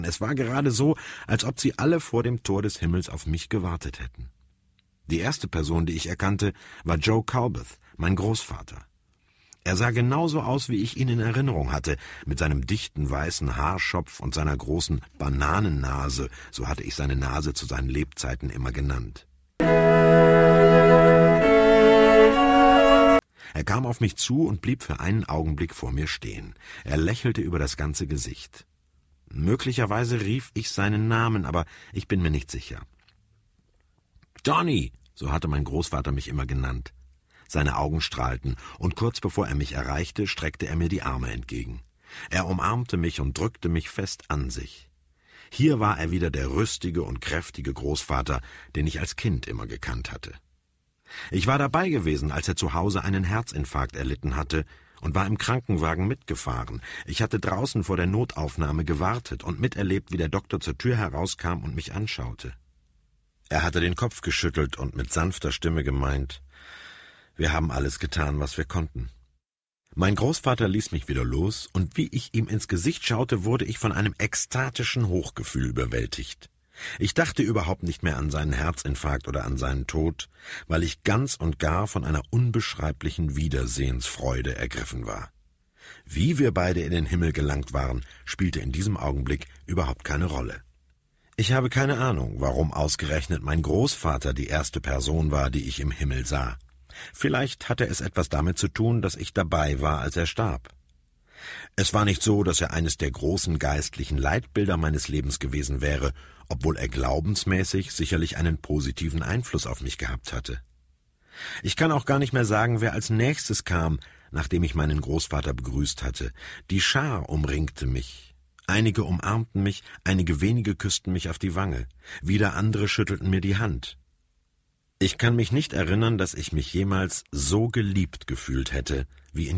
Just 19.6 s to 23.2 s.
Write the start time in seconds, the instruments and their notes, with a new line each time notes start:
19.60 cello E3 B3, violin G#4, flute E5
21.41 cello A3 C#4, violin A4
22.32 cello A#3, violin C#5, flute F#5
22.76 flute E5